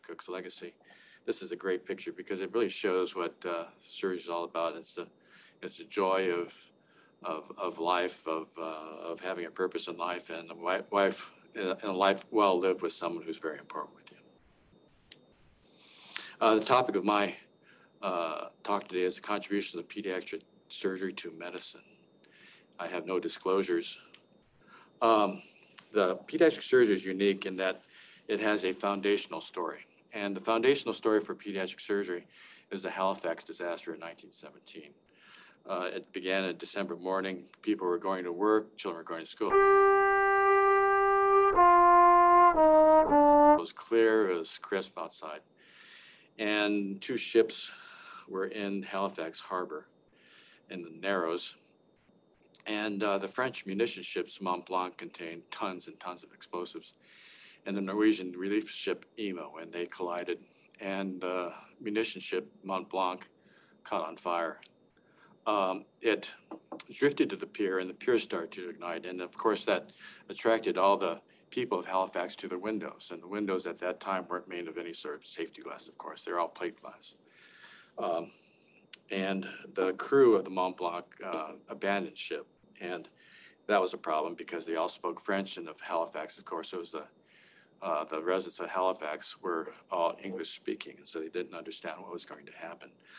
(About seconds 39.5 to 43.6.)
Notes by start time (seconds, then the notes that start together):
39.50 G4
41.55 F4
42.55 D#4
43.09 D4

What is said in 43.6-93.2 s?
It was clear, it was crisp outside. And two ships were in Halifax Harbor in the Narrows. And uh, the French munition ships Mont Blanc contained tons and tons of explosives. And the Norwegian relief ship Imo, and they collided. And uh, munition ship Mont Blanc caught on fire. Um, it drifted to the pier and the pier started to ignite. And of course, that attracted all the people of Halifax to the windows. And the windows at that time weren't made of any sort of safety glass, of course. They're all plate glass. Um, and the crew of the Mont Blanc uh, abandoned ship. And that was a problem because they all spoke French. And of Halifax, of course, it was the uh, the residents of Halifax were all English speaking, and so they didn't understand what was going to happen.